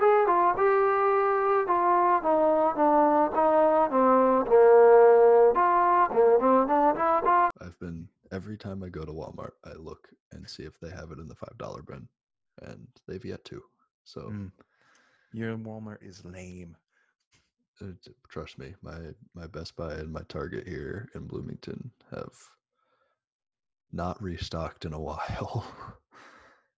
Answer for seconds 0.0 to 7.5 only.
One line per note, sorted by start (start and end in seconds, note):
0.00 0.26 G#4
0.26 0.54 F4
0.57 1.67 G4
1.67 2.22 F4
2.22 2.75 D#4
2.75 3.31 D4
3.35 3.90 D#4
3.90 4.45 C4
4.46 5.54 A#3
5.54 6.10 F4
6.12 6.39 A#3
6.39 6.67 C4
6.67 6.95 D4
6.95 7.23 E4
7.25 7.51 F4